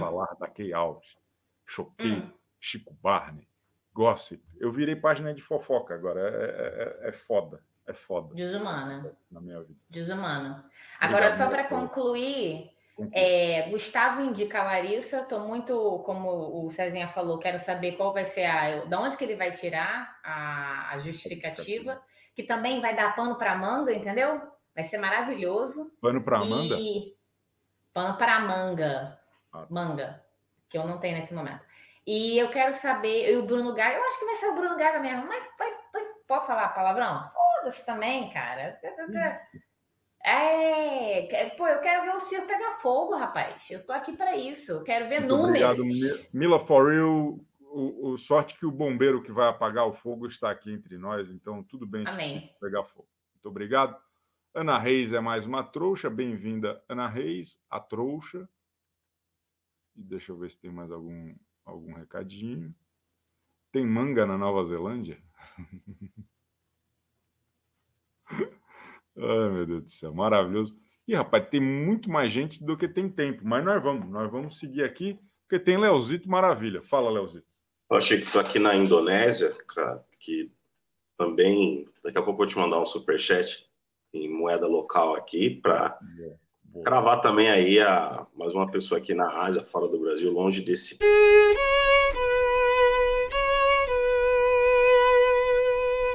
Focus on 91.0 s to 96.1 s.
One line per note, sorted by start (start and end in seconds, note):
91.01 91.55 G#4
91.55 92.12 C#5
92.14 93.29 B4
93.31 93.87 C#5
93.87 96.15 B4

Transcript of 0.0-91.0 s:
falar da Key Alves. Choquei, hum. Chico Barney, Gossip. Eu virei página de fofoca agora. É, é, é, é foda. É foda. Desumana. Na minha vida. Desumana. Agora, Obrigado, só para concluir, é, Gustavo indica a Larissa. Estou muito, como o Cezinha falou, quero saber qual vai ser a. Da onde que ele vai tirar a, a justificativa, que também vai dar pano para Amanda, entendeu? Vai ser maravilhoso. Pano para Amanda? E... Pano para manga. Ah. Manga. Que eu não tenho nesse momento. E eu quero saber, e o Bruno Gaga, eu acho que vai ser o Bruno Gaga mesmo, mas vai, vai, pode falar palavrão? Foda-se também, cara. É, pô, eu quero ver o circo pegar fogo, rapaz. Eu tô aqui para isso. Eu quero ver Muito números. Obrigado, Mila For Real. O, o, sorte que o bombeiro que vai apagar o fogo está aqui entre nós, então tudo bem Amém. se pegar fogo. Muito obrigado. Ana Reis é mais uma trouxa. Bem-vinda, Ana Reis, a trouxa. E deixa eu ver se tem mais algum, algum recadinho. Tem manga na Nova Zelândia? Ai, meu Deus do céu, maravilhoso. E, rapaz, tem muito mais gente do que tem tempo, mas nós vamos, nós vamos seguir aqui, porque tem Leozito Maravilha. Fala, Leozito. Eu achei que estou aqui na Indonésia, cara, que também, daqui a pouco eu vou te mandar um superchat em moeda local aqui, para cravar também aí a, mais uma pessoa aqui na Ásia, fora do Brasil, longe desse